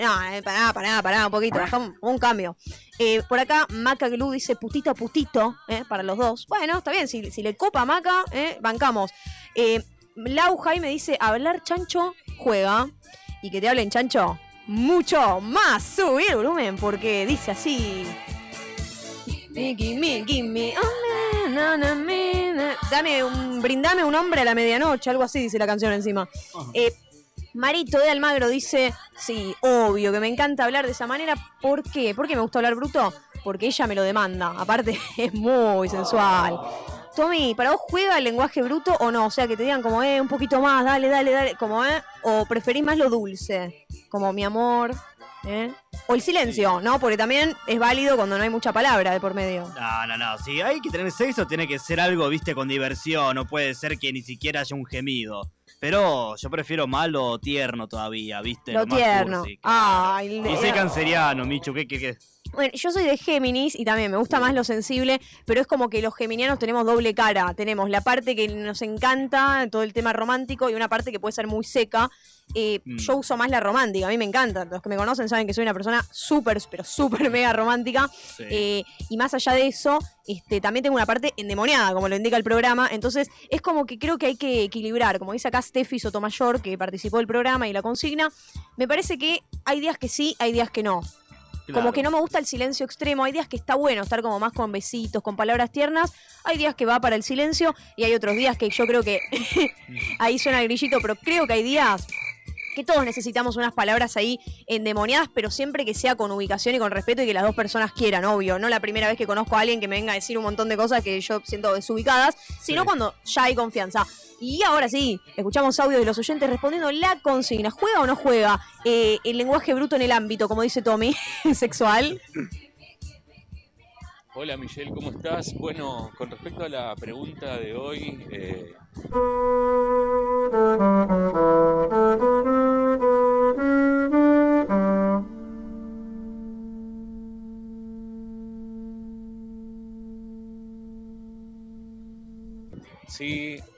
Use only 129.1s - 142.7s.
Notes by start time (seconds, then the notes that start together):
129.12 B3
130.51 A3
130.77 G3
131.07 F#3
131.32 E3
131.89 A3
132.17 B3
132.43 C4
132.99 B3
133.55 C#4
134.09 D4
134.68 G3
135.20 A3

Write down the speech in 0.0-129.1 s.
No, eh, pará, pará, pará, un poquito, bajamos un cambio. Eh, por acá, Maca Glue dice putito a eh, para los dos. Bueno, está bien, si, si le copa a Maca, eh, bancamos. Eh, Lau Jaime dice, hablar chancho, juega. Y que te hablen chancho, mucho más. Subir el volumen, porque dice así. Gimme, gimme, oh. Dame un, brindame un hombre a la medianoche, algo así dice la canción encima. Eh, Marito de Almagro dice, sí, obvio, que me encanta hablar de esa manera. ¿Por qué? ¿Por qué me gusta hablar bruto? Porque ella me lo demanda. Aparte, es muy sensual. Tommy, ¿para vos juega el lenguaje bruto o no? O sea, que te digan como, eh, un poquito más, dale, dale, dale, como, eh, o preferís más lo dulce, como mi amor, eh. O el silencio, ¿no? Porque también es válido cuando no hay mucha palabra de por medio. No, no, no. Si hay que tener sexo, tiene que ser algo, viste, con diversión. No puede ser que ni siquiera haya un gemido. Pero yo prefiero malo o tierno todavía, viste. Lo más tierno. cursi, Ay, Y soy canceriano, Michu, ¿qué, qué, qué? Bueno, yo soy de Géminis y también me gusta más lo sensible, pero es como que los geminianos tenemos doble cara. Tenemos la parte que nos encanta, todo el tema romántico, y una parte que puede ser muy seca. Eh, Mm. Yo uso más la romántica, a mí me encanta. Los que me conocen saben que soy una persona súper, pero súper mega romántica. Sí. Eh, y más allá de eso, este, también tengo una parte endemoniada, como lo indica el programa. Entonces, es como que creo que hay que equilibrar. Como dice acá Steffi Sotomayor, que participó del programa y la consigna, me parece que hay días que sí, hay días que no. Como que no me gusta el silencio extremo. Hay días que está bueno estar como más con besitos, con palabras tiernas. Hay días que va para el silencio y hay otros días que yo creo que ahí suena el grillito, pero creo que hay días que todos necesitamos unas palabras ahí endemoniadas, pero siempre que sea con ubicación y con respeto y que las dos personas quieran, obvio. No la primera vez que conozco a alguien que me venga a decir un montón de cosas que yo siento desubicadas, sino Sí. cuando ya hay confianza. Y ahora sí, escuchamos audio de los oyentes respondiendo la consigna. ¿Juega o no juega eh, el lenguaje bruto en el ámbito, como dice Tommy, sexual? Hola Michelle, ¿cómo estás? Bueno, con respecto a la pregunta de hoy, eh,